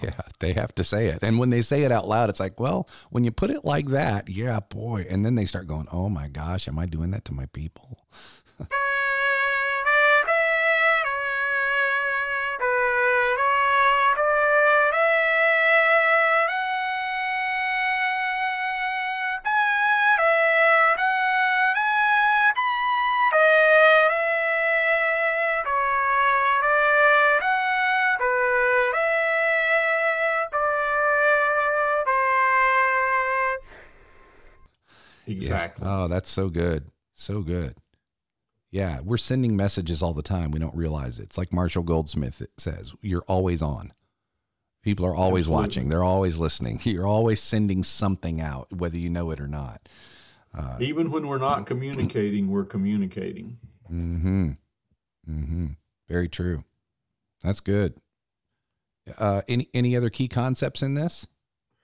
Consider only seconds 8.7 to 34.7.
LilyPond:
\new Staff \with { instrumentName = "trumpet" } { \time 4/4 \tempo 4 = 77 cis''4. d''8 e''4 cis''4~ | cis''4 b'4 cis''4 d''4 | e''2 fis''2~ | fis''4.~ fis''16 gis''4 e''4 fis''16~ |
fis''8. gis''4 b''4 dis''4 e''16~ | e''4.~ e''16 cis''4~ cis''16 d''4 | fis''4 b'4 e''2 | d''2 c''2 | }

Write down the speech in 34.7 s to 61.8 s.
Exactly. Yeah. Oh, that's so good. So good. Yeah, we're sending messages all the time. We don't realize it. It's like Marshall Goldsmith says, you're always on. People are always Absolutely. watching. They're always listening. You're always sending something out, whether you know it or not. Uh, Even when we're not communicating, we're communicating. Mm-hmm. Mm-hmm. Very true. That's good. Uh, any any other key concepts in this?